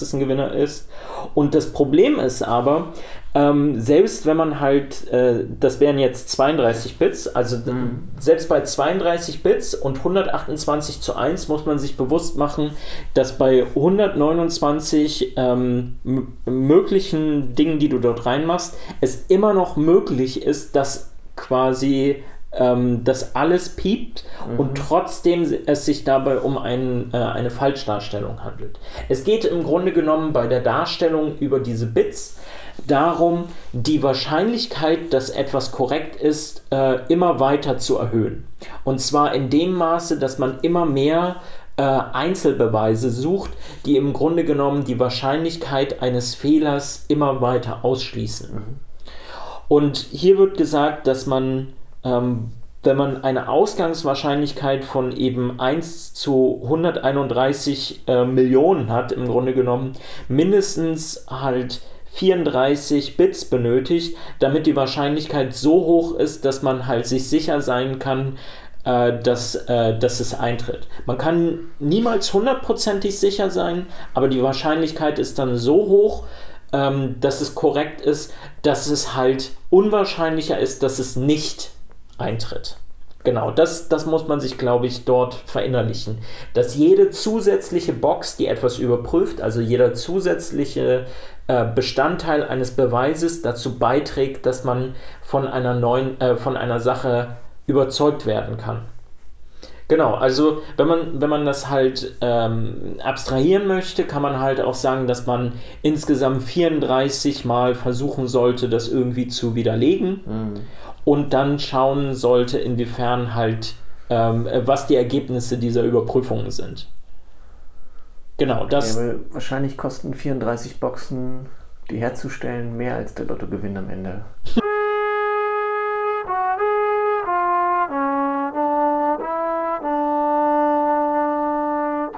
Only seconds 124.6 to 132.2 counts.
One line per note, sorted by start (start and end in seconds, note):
124.60 126.25 G#4
126.26 126.58 F#4
126.58 127.23 G#4
127.25 127.89 F4
127.89 128.53 C#4
128.53 129.19 D4
129.20 129.81 E4
129.81 132.12 D4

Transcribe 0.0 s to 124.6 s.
es ein Gewinner ist. Und das Problem ist aber, ähm, selbst wenn man halt, äh, das wären jetzt 32 Bits, also mhm. selbst bei 32 Bits und 128 zu 1 muss man sich bewusst machen, dass bei 129 ähm, möglichen Dingen, die du dort reinmachst, es immer noch möglich ist, dass quasi ähm, das alles piept mhm. und trotzdem es sich dabei um ein, äh, eine Falschdarstellung handelt. Es geht im Grunde genommen bei der Darstellung über diese Bits darum, die Wahrscheinlichkeit, dass etwas korrekt ist, äh, immer weiter zu erhöhen. Und zwar in dem Maße, dass man immer mehr äh, Einzelbeweise sucht, die im Grunde genommen die Wahrscheinlichkeit eines Fehlers immer weiter ausschließen. Und hier wird gesagt, dass man, ähm, wenn man eine Ausgangswahrscheinlichkeit von eben 1 zu 131 äh, Millionen hat, im Grunde genommen mindestens halt 34 Bits benötigt, damit die Wahrscheinlichkeit so hoch ist, dass man halt sich sicher sein kann, äh, dass, äh, dass es eintritt. Man kann niemals hundertprozentig sicher sein, aber die Wahrscheinlichkeit ist dann so hoch, ähm, dass es korrekt ist, dass es halt unwahrscheinlicher ist, dass es nicht eintritt. Genau, das, das muss man sich, glaube ich, dort verinnerlichen. Dass jede zusätzliche Box, die etwas überprüft, also jeder zusätzliche äh, Bestandteil eines Beweises dazu beiträgt, dass man von einer neuen, äh, von einer Sache überzeugt werden kann. Genau, also wenn man, wenn man das halt ähm, abstrahieren möchte, kann man halt auch sagen, dass man insgesamt 34 Mal versuchen sollte, das irgendwie zu widerlegen. Mhm und dann schauen sollte, inwiefern halt, ähm, was die Ergebnisse dieser Überprüfungen sind. Genau, das. Ja, wahrscheinlich kosten 34 Boxen, die herzustellen, mehr als der Lottogewinn am Ende